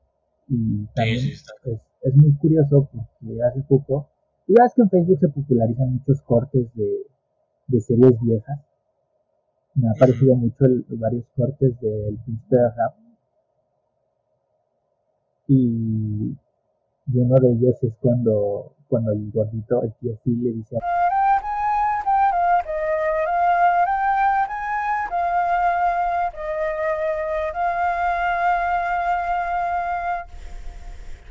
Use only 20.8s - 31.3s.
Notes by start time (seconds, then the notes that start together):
20.80 F5
21.09 G5
21.41 G#5
22.05 G5
22.31 F5
22.65 D#5
23.25 F5
23.85 G5
24.47 G#5
25.09 F5
26.32 D#5
27.52 F5